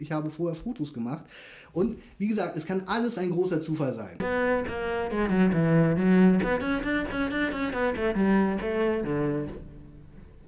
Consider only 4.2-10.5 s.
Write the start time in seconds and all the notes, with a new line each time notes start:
4.20 B3
4.68 A#3
5.11 G#3
5.29 F#3
5.53 E3
5.96 F#3
6.43 B3
6.60 C#4
6.83 D4
7.11 C#4
7.31 D4
7.51 C#4
7.73 B3
7.96 A3
8.14 G3
8.61 A3
9.04 D3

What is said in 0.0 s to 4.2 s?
Ich habe vorher Fotos gemacht. Und wie gesagt, es kann alles ein großer Zufall sein.